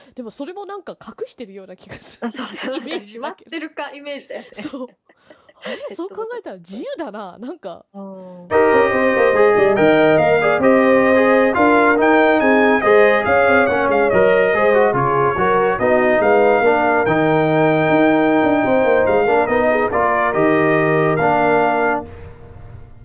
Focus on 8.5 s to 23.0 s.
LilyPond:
<<
  \new Staff \with { instrumentName = "trumpet" } { \time 4/4 \tempo 4 = 142 dis''2. g''4 | f''4 dis''2~ dis''16 f''8.~ | f''16 g''4 gis''4 dis''4 f''8.~ | f''16 fis''8 f''8 dis''2 cis''8.~ |
cis''4~ cis''16 dis''4 f''4.~ f''16~ | f''16 g''2.~ g''8.~ | g''4 f''4 dis''4 d''4 | dis''2 f''2 | }
  \new Staff \with { instrumentName = "horn" } { \time 4/4 ais'4 c''4. d''8 dis''4~ | dis''8 d''8 c''2~ c''16 ais'8.~ | ais'4~ ais'16 gis'4 c''4 cis''8.~ | cis''2~ cis''16 c''4 gis'8.~ |
gis'16 ais'4 fis'4 b'4 ais'8.~ | ais'1 | c''4. ais'4 gis'8 ais'4~ | ais'1 | }
  \new Staff \with { instrumentName = "trombone" } { \time 4/4 g'2 gis'4 ais'4~ | ais'8 gis'8 g'4~ g'16 gis'4 f'8.~ | f'16 dis'2 gis'4.~ gis'16~ | gis'16 cis'4 ais'4 gis'8 fis'8 f'8.~ |
f'16 fis'4 dis'2 d'8.~ | d'16 dis'2.~ dis'8.~ | dis'4. d'8 dis'4 f'4 | g'2 d'2 | }
  \new Staff \with { instrumentName = "tuba" } { \time 4/4 dis'8 cis'8 c'8 ais8 gis8 g8 dis4 | ais4 c'2~ c'16 d'8.~ | d'16 dis'4 c'4 gis4 cis'8 c'16~ | c'16 ais8 gis8 fis4 gis4 cis8.~ |
cis16 fis4 b4 gis4 ais8.~ | ais16 dis2 dis'4~ dis'16 d'8 | c'8 ais8 gis8 ais8 b4 ais4 | dis2 ais2 | }
>>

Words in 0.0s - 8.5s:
でもそれもなんか隠してるような気がする。あそうそう。イメージ閉まってるかイメージだよね。そうそう考えたら自由だな。なんかうん。